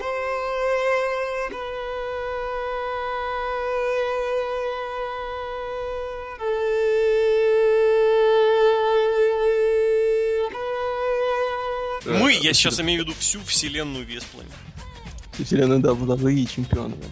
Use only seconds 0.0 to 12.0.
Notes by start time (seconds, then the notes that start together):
0.00 C5
1.52 B4
6.38 A4
10.53 B4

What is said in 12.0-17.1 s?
Мы, э, я сейчас имею в виду всю вселенную Весплане. Всю вселенную WWE чемпиона.